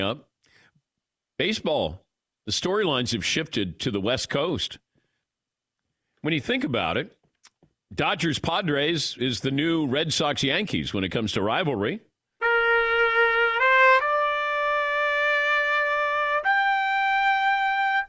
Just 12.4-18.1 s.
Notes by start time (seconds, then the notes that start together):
12.41 A#4
13.59 C5
14.00 D5
16.44 G5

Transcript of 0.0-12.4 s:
up. Baseball, the storylines have shifted to the West Coast. When you think about it, Dodgers Padres is the new Red Sox Yankees when it comes to rivalry.